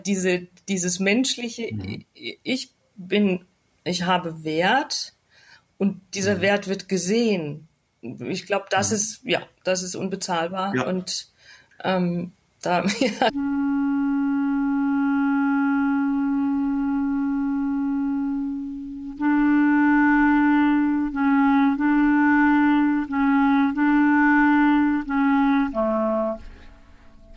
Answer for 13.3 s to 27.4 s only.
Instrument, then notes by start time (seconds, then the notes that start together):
clarinet
13.30 C#4
19.17 D4
21.11 C#4
21.76 D4
23.08 C#4
23.73 D4
25.05 C#4
25.72 A3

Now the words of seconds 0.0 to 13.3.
diese dieses menschliche, mhm. ich bin, ich habe Wert und dieser mhm. Wert wird gesehen. Ich glaube, das mhm. ist ja, das ist unbezahlbar ja. und ähm, da, ja,